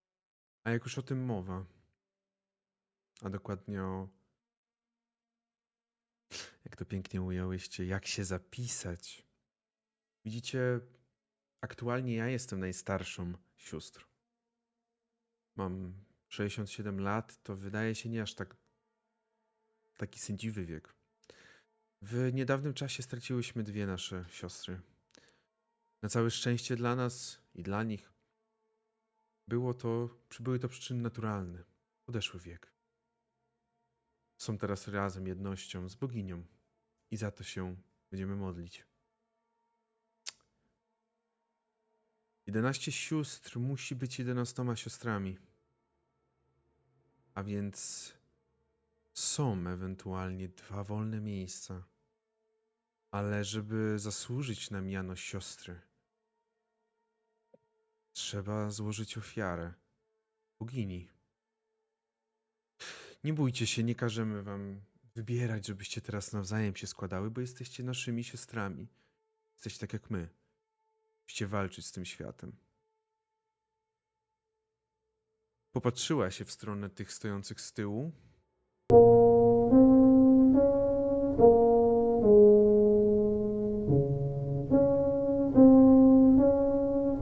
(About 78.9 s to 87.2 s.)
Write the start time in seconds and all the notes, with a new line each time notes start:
78.90 A#3
79.70 C4
80.53 C#4
81.38 A#3
82.21 G#3
83.88 C#3
84.70 C#4
85.55 C4
86.37 C#4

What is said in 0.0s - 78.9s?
A jak już o tym mowa, a dokładnie o. Jak to pięknie ująłyście, jak się zapisać. Widzicie, aktualnie ja jestem najstarszą sióstr. Mam 67 lat, to wydaje się nie aż tak taki sędziwy wiek. W niedawnym czasie straciłyśmy dwie nasze siostry. Na całe szczęście dla nas i dla nich było to, były to przyczyny naturalne. Odeszły wiek. Są teraz razem jednością z boginią i za to się będziemy modlić. 11 sióstr musi być 11 siostrami. A więc są ewentualnie dwa wolne miejsca. Ale żeby zasłużyć na miano siostry, Trzeba złożyć ofiarę. Bogini. Nie bójcie się, nie każemy wam wybierać, żebyście teraz nawzajem się składały, bo jesteście naszymi siostrami. Jesteście tak jak my. Musicie walczyć z tym światem. Popatrzyła się w stronę tych stojących z tyłu.